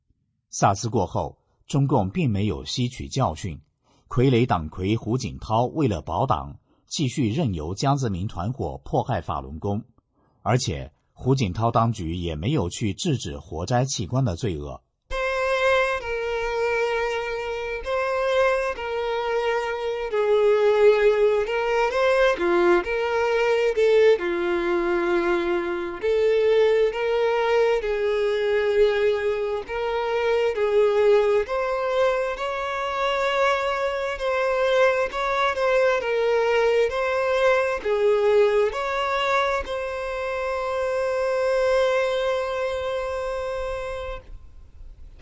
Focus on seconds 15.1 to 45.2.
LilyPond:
\new Staff \with { instrumentName = "violin" } { \time 4/4 \tempo 4 = 66 c''4 ais'2 c''4 | ais'4. gis'4. ais'8 c''8 | f'8 ais'4 a'8 f'2 | a'4 ais'4 gis'2 |
ais'4 gis'4 c''4 cis''4~ | cis''4 c''4 cis''8 c''8 ais'4 | c''4 gis'4 cis''4 c''4~ | c''1 | }